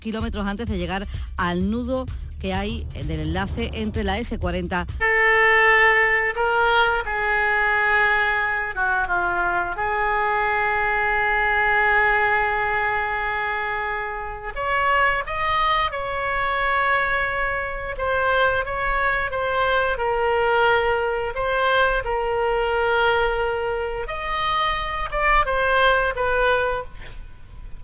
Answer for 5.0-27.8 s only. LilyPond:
\new Staff \with { instrumentName = "oboe" } { \time 4/4 \tempo 4 = 88 a'2 ais'4 gis'4~ | gis'4. fis'8 f'4 gis'4~ | gis'1~ | gis'2 cis''4 dis''4 |
cis''2. c''4 | cis''4 c''4 ais'2 | c''4 ais'2. | dis''4. d''8 c''4 b'4 | }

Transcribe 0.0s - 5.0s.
kilómetros antes de llegar al nudo que hay del enlace entre la S40